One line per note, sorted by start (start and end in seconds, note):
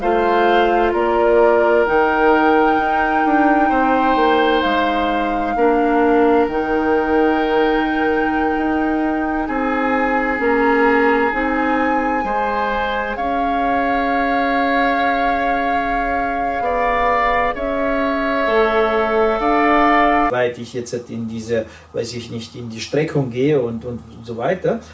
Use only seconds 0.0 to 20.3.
0.00 0.93 A3
0.00 1.86 F4
0.00 0.92 C5
0.00 0.92 F5
0.92 1.85 A#3
0.92 3.69 A#4
0.92 1.85 D5
1.85 2.77 D#3
1.85 5.55 D#4
1.85 4.62 G5
2.77 3.24 D#4
3.25 3.69 D4
3.69 4.15 C4
3.69 5.53 C5
4.15 4.61 A#3
4.62 5.55 G#3
4.62 6.46 F5
5.55 6.47 A#3
5.55 6.49 D4
5.55 9.47 A#4
6.47 8.54 D#3
6.47 10.38 D#4
6.47 9.46 G5
8.57 9.48 D#4
9.46 10.39 C4
9.46 12.24 G#4
9.46 10.38 G#5
10.38 11.32 A#3
10.38 11.30 C#4
10.38 11.32 A#5
11.32 12.23 C4
11.32 12.23 D#4
11.32 13.16 G#5
12.23 13.16 G#3
12.23 18.46 G#4
12.23 13.17 C5
13.16 16.60 C#4
13.16 16.63 C#5
13.16 17.54 F5
16.60 17.52 B3
16.60 17.54 D5
17.54 18.47 C#4
17.54 19.39 C#5
17.54 19.39 E5
18.46 19.39 A3
18.46 20.30 A4
19.39 20.30 D4
19.39 20.30 D5
19.39 20.30 F5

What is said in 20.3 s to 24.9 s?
weit ich jetzt in diese, weiß ich nicht, in die Strecke Deckung gehe und, und so weiter.